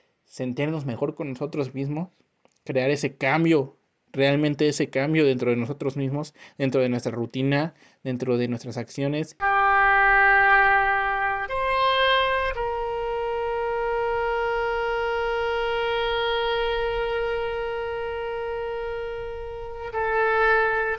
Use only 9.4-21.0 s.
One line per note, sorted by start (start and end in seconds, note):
9.40 11.49 G4
11.49 12.54 C5
12.55 19.92 A#4
19.92 20.97 A4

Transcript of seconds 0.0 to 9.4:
sentirnos mejor con nosotros mismos, crear ese cambio, realmente ese cambio dentro de nosotros mismos, dentro de nuestra rutina, dentro de nuestras acciones,